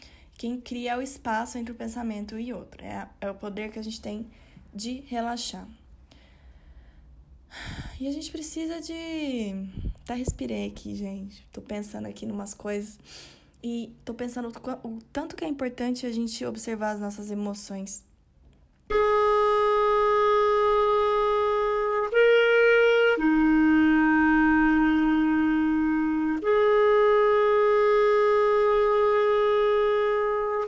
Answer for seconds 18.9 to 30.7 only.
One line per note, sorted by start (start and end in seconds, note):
18.90 22.09 G#4
22.11 23.17 A#4
23.17 26.39 D#4
26.41 30.67 G#4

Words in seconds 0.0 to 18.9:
Quem cria é o espaço entre o pensamento e outro. É, é o poder que a gente tem de relaxar. E a gente precisa de. Tá, respirei aqui, gente. Tô pensando aqui em umas coisas. E tô pensando o tanto que é importante a gente observar as nossas emoções.